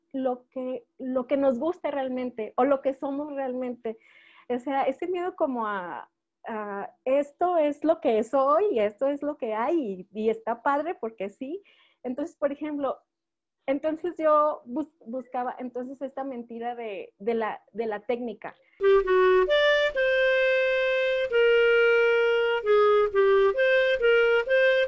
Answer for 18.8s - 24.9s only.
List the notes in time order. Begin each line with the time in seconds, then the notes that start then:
18.80 G4
19.03 F#4
19.46 D5
19.94 C5
21.30 A#4
22.63 G#4
23.12 G4
23.53 C5
23.99 A#4
24.46 C5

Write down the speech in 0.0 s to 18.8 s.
lo que, lo que nos gusta realmente o lo que somos realmente. O sea, ese miedo como a, esto es lo que soy esto es lo que hay y está padre porque sí. Entonces, por ejemplo, entonces yo buscaba entonces esta mentira de, la, de la técnica.